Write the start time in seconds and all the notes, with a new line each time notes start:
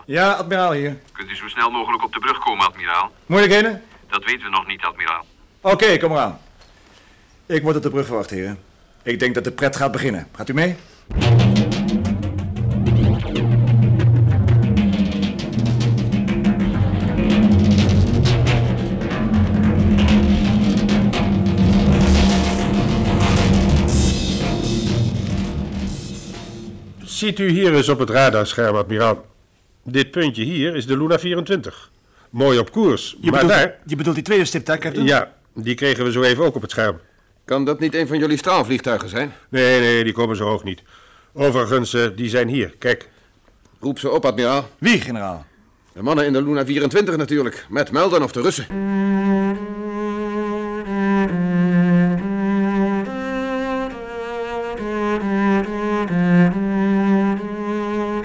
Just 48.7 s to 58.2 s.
48.70 G3
49.55 G#3
50.85 G3
51.30 F3
52.20 G3
53.05 C4
53.91 A#3
54.78 G#3
55.21 G3
55.64 G#3
56.09 F3
56.51 G3
57.37 G#3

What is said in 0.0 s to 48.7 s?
Ja, admiraal hier. Kunt u zo snel mogelijk op de brug komen, admiraal? Moeilijkheden? Dat weten we nog niet, admiraal. Oké, kom eraan. Ik word op de brug verwacht, heren. Ik denk dat de pret gaat beginnen. Gaat u mee? Ziet u hier eens op het radarscherm, admiraal. Dit puntje hier is de Luna 24. Mooi op koers. Je, maar bedoelt, daar... je bedoelt die tweede stip daar, Captain? Ja, die kregen we zo even ook op het scherm. Kan dat niet een van jullie straalvliegtuigen zijn? Nee, nee, die komen zo hoog niet. Overigens, eh, die zijn hier. Kijk. Roep ze op, admiraal. Wie, generaal? De mannen in de Luna 24 natuurlijk. Met Melden of de Russen.